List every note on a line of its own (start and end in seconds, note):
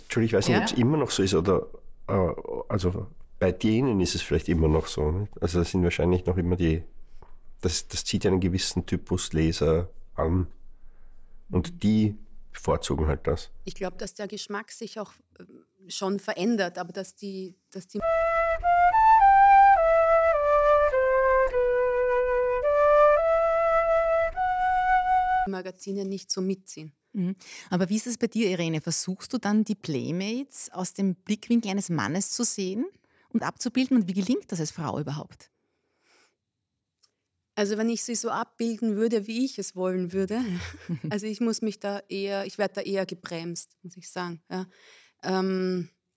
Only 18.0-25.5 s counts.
18.00 18.57 E5
18.62 18.91 F5
18.91 19.19 A5
19.19 19.76 G5
19.76 20.32 E5
20.32 20.90 D5
20.91 21.49 C5
21.51 22.62 B4
22.62 23.16 D5
23.16 24.30 E5
24.34 25.46 F#5